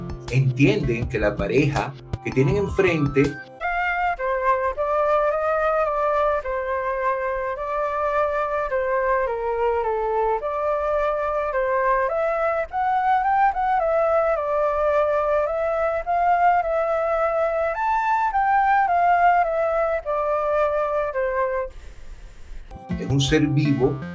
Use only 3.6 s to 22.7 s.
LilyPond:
\new Staff \with { instrumentName = "flute" } { \time 4/4 \tempo 4 = 106 f''4 c''4 d''4 dis''4 | d''4 c''2 d''4~ | d''4 c''4 ais'4 a'4 | d''2 c''4 e''4 |
fis''4 g''8 fis''8 e''4 d''4~ | d''4 e''4 f''4 e''4~ | e''4 a''4 g''4 f''4 | e''4 d''2 c''4 | }